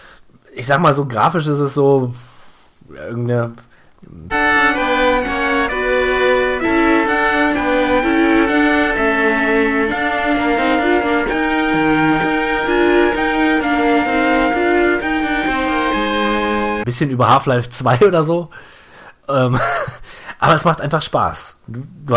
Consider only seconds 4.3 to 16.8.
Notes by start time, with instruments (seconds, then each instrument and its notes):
4.30 cello D4, viola D4, oboe A4, trumpet F#5
4.56 cello C#4
4.73 cello B3, oboe B4, trumpet G5
5.21 cello A#3, viola C#4, oboe C#5, trumpet F#5
5.68 cello B3, viola F#4, oboe B4, trumpet D5
6.59 viola E4, oboe A4, trumpet E5
6.66 cello C#4
7.07 cello D4, viola D4, trumpet F#5
7.54 cello B3, oboe B4, trumpet G5
8.02 cello C#4, viola E4, oboe A4
8.47 viola D4, cello D4, trumpet F#5
8.95 cello A3, viola C#4, trumpet E5
9.87 viola D4, cello D4, trumpet F5
10.36 cello A#3, oboe A#4
10.57 cello C4, viola D#4
10.79 cello D4, viola F4
11.02 cello A#3, viola D4
11.28 viola D#4, cello D#4, trumpet G5
11.73 cello D#3
12.22 cello D#4
12.66 cello D4, viola F4, trumpet G#5
13.13 viola D#4, cello D#4, trumpet G5
13.60 cello A#3, viola D4, trumpet F5
14.05 cello C4, viola D#4
14.53 cello D4, viola F4
15.00 viola D#4, cello D#4, trumpet G5
15.23 cello D4
15.46 cello C4, oboe C5
15.67 cello A#3
15.92 cello G#3, trumpet G#5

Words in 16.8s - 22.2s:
bisschen über Half-Life 2 oder so. Ähm, aber es macht einfach Spaß. Du, du,